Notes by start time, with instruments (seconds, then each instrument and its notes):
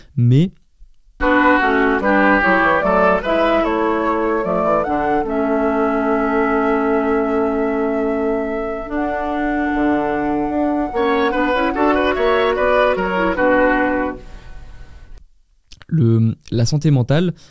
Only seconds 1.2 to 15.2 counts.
1.20 bassoon B3, clarinet D4, oboe F#4, flute B4
1.58 bassoon A3, clarinet C#4, flute F#4
1.99 bassoon G3, clarinet D4, oboe G4, flute B4
2.41 bassoon F#3, clarinet E4, flute C#5
2.62 bassoon E3
2.80 bassoon F#3, clarinet A3, oboe A4, flute D5
3.21 bassoon G#3, clarinet E4, oboe B4, flute E5
3.62 bassoon A3, oboe A4, flute C#5
4.43 bassoon F3, clarinet A3, flute D5
4.63 bassoon E3
4.83 bassoon D3, clarinet D4, flute F#5
5.23 bassoon A3, clarinet C#4, flute E5
8.86 clarinet D4, bassoon D4, flute F#5
9.74 bassoon D3
10.48 bassoon D4
10.93 bassoon A#3, clarinet C#4, oboe C#5
11.31 bassoon B3, clarinet D4, oboe B4
11.53 bassoon C#4, clarinet E4
11.74 bassoon D4, clarinet F#4, oboe A4
11.94 oboe B4
12.13 bassoon A#3, oboe C#5, flute E5
12.55 bassoon B3, oboe B4, flute D5
12.96 bassoon F#3, oboe A#4, flute C#5
13.14 clarinet E4
13.35 bassoon B2, clarinet D4, oboe F#4, flute B4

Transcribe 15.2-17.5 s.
le, la santé mentale